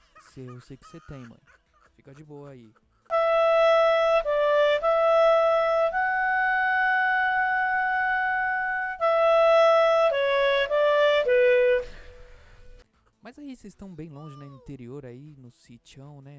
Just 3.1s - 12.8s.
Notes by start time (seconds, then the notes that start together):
3.10 E5
4.24 D5
4.81 E5
5.91 F#5
8.99 E5
10.11 C#5
10.69 D5
11.25 B4